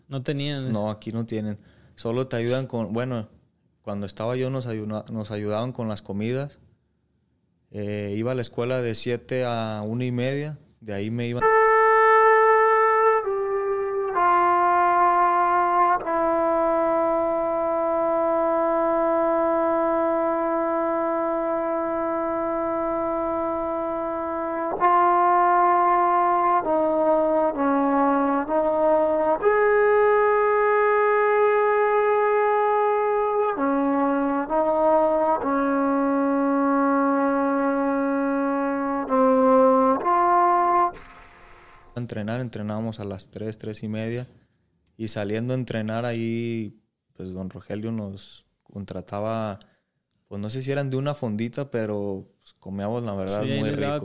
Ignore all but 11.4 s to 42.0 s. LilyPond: \new Staff \with { instrumentName = "trombone" } { \time 4/4 \tempo 4 = 65 a'2 g'4 f'4~ | f'4 e'2.~ | e'1~ | e'2~ e'8 f'4.~ |
f'8 dis'4 cis'4 dis'4 gis'8~ | gis'1 | cis'4 dis'4 cis'2~ | cis'2 c'4 f'4 | }